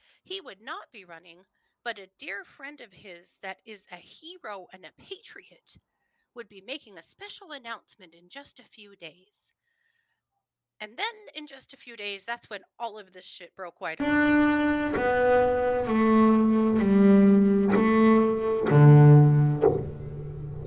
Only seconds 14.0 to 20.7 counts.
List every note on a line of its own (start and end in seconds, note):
14.00 14.94 D4
14.96 15.87 B3
15.87 16.79 A3
16.79 17.73 G3
17.75 18.68 A3
18.70 19.63 D3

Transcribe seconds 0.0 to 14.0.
he would not be running, but a dear friend of his that is a hero and a patriot would be making a special announcement in just a few days. And then in just a few days, that's when all of this shit broke wide